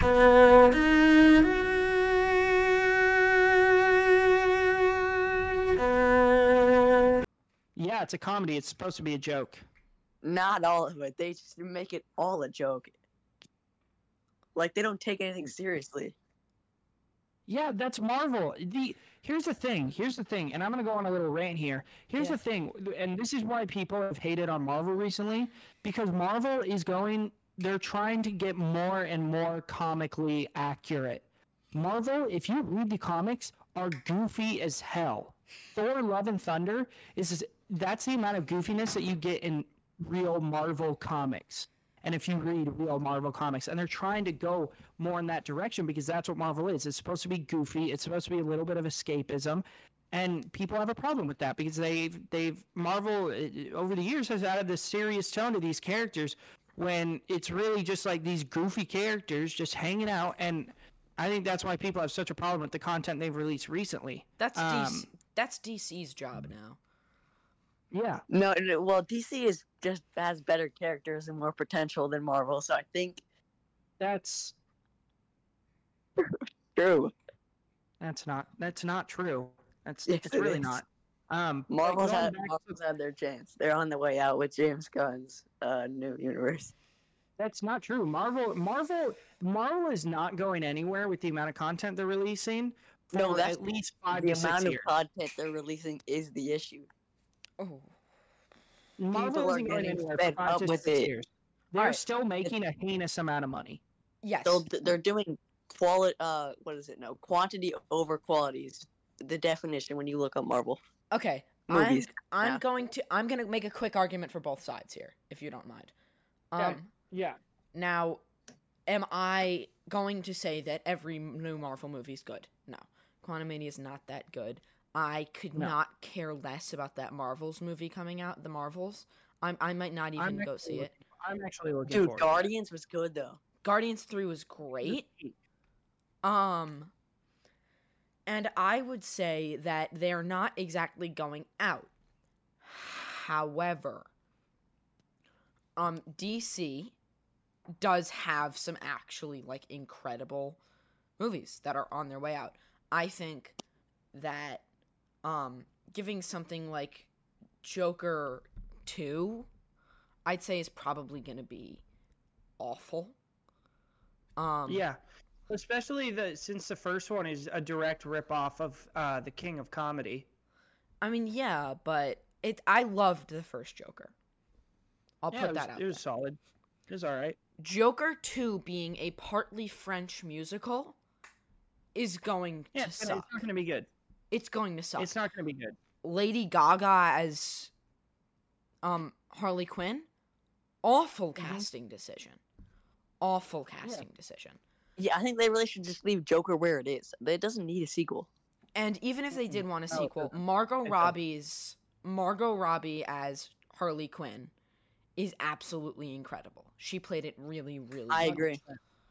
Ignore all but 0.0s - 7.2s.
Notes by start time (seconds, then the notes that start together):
0.01 B3
0.72 D#4
1.43 F#4
5.77 B3